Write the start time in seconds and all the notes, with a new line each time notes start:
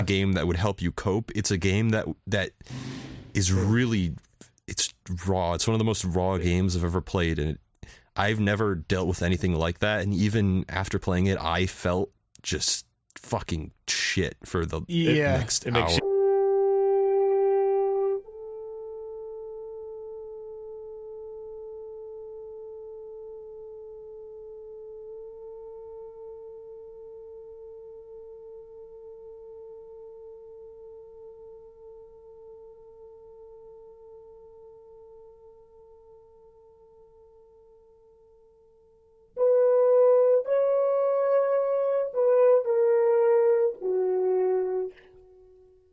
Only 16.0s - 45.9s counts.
16.00 G4
18.24 A4
39.36 B4
40.45 C#5
42.13 B4
42.65 A#4
43.81 F#4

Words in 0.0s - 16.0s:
a game that would help you cope. It's a game that that is really it's raw. It's one of the most raw games I've ever played, and it, I've never dealt with anything like that. And even after playing it, I felt just fucking shit for the Yeah. next It makes hour.